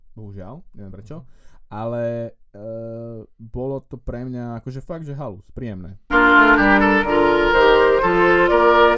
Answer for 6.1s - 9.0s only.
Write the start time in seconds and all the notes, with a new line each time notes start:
6.10 A#3 D4 F4 A#4
6.35 A3
6.56 G3 G4
6.80 A4
7.03 D3 F4 A#4
7.52 D#3 G4 C5
8.02 F3 F4 A4
8.48 A#3 A#4 D5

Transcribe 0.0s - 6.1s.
bohužiaľ, neviem prečo, ale e, bolo to pre mňa akože fakt, že halus, príjemné.